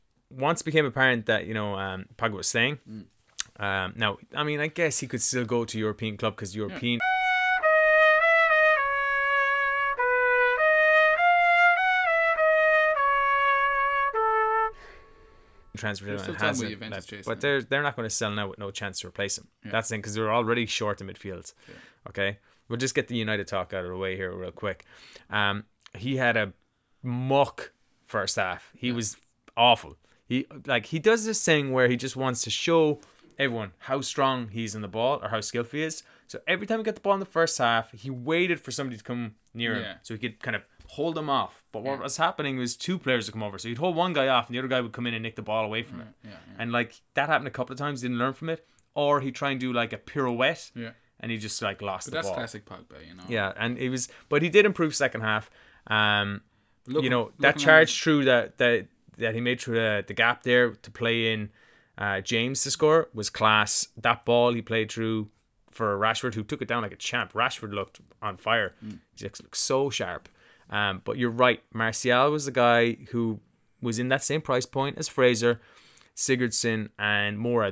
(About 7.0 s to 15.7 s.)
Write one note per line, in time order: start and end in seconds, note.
7.00 7.59 F#5
7.62 8.20 D#5
8.20 8.49 E5
8.49 8.76 D#5
8.76 9.95 C#5
9.98 10.57 B4
10.57 11.16 D#5
11.17 11.76 F5
11.76 12.06 F#5
12.06 12.35 E5
12.36 12.95 D#5
12.95 14.13 C#5
14.13 14.73 A4